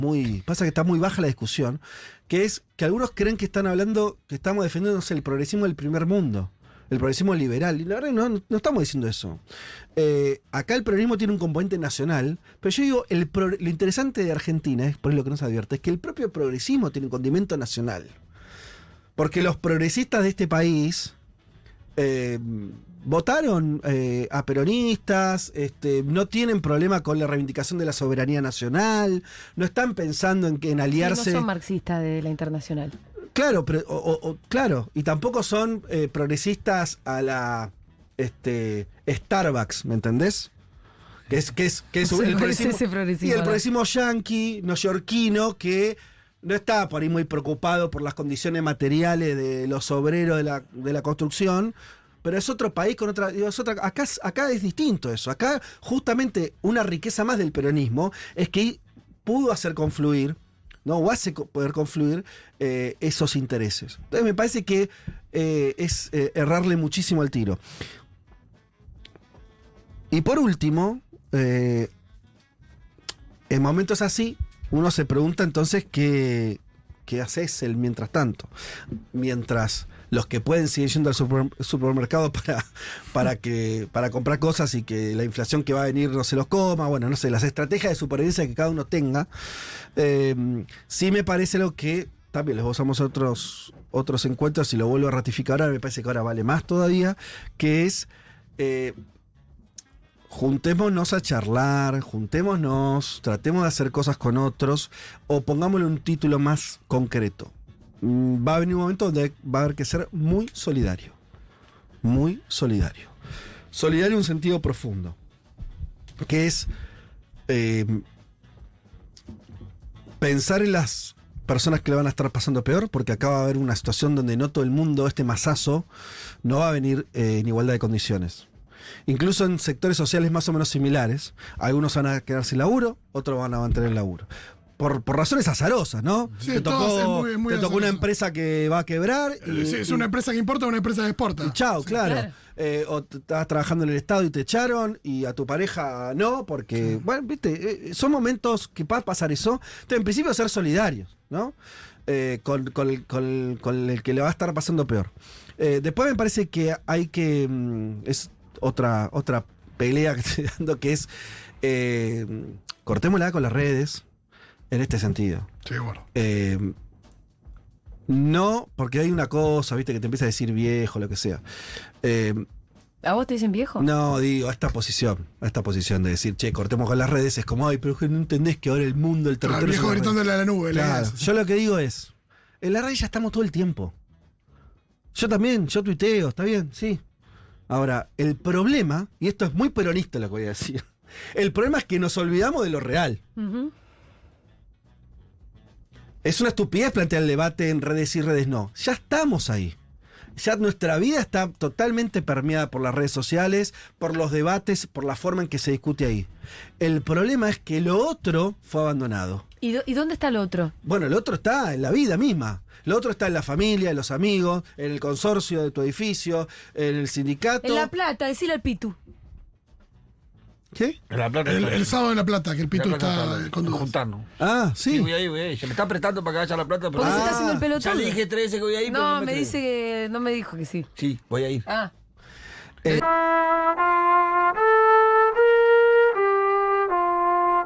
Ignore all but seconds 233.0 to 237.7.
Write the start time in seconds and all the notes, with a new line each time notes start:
233.00 E4
233.77 F4
234.55 A4
235.35 A#4
236.15 G4
236.89 F4